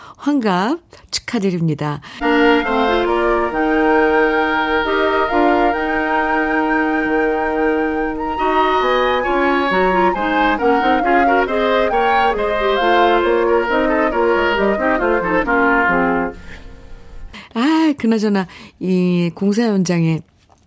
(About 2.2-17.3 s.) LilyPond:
<<
  \new Staff \with { instrumentName = "flute" } { \time 4/4 \tempo 4 = 136 f''2 d''4 g''4~ | g''2 dis''4 f''4 | g''1~ | g''4. ais''4. gis''4~ |
gis''4 ais''4 gis''4 fis''4 | f''4 dis''4 g''4 dis''4 | f''4 cis''4 dis''4 cis''4 | dis''4 c''4 ais'4 gis'4 | }
  \new Staff \with { instrumentName = "oboe" } { \time 4/4 ais'4 c''4 ais'2~ | ais'1~ | ais'1~ | ais'2 dis''2 |
cis''2 c''4 ais'4 | gis'8 ais'8 c''4 cis''4 c''4~ | c''4. ais'4 a'8 ais'4~ | ais'8 g'8 f'8 a'8 f'2 | }
  \new Staff \with { instrumentName = "clarinet" } { \time 4/4 d'4 c'8 f'4. dis'4~ | dis'2 g'4 f'4 | dis'1~ | dis'2 fis'2 |
f'4 fis'8 f'8 dis'4 cis'8 dis'8 | f'8 fis'8 gis'4 ais'4 gis'8 g'8 | f'2 dis'4 f'4 | g'8 dis'8 f'8 dis'8 cis'4 c'4 | }
  \new Staff \with { instrumentName = "bassoon" } { \time 4/4 ais4 a4 ais4 dis4~ | dis2 dis'4 d'4 | dis'2. dis4~ | dis2 dis'4 b4 |
cis'4 fis4 gis4 ais8 c'8 | cis'4 c'4 ais4 gis4 | a4 ais4 c'4 ais8 gis8 | g8 c'8 a8 f8 ais4 f4 | }
>>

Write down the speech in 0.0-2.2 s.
환갑 축하드립니다.